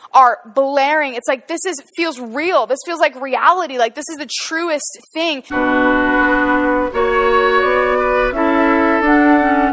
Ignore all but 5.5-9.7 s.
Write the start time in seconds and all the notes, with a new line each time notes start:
5.50 B2 D4 F#4 B4
6.19 B3
6.91 A#3 F#4 C#5
7.60 B3 D5
7.98 B4
8.31 C#4 E4 A4 E5
9.00 D4 F#5
9.39 C#4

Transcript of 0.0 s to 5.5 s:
are blaring, it's like this is feels real. This feels like reality. Like this is the truest thing.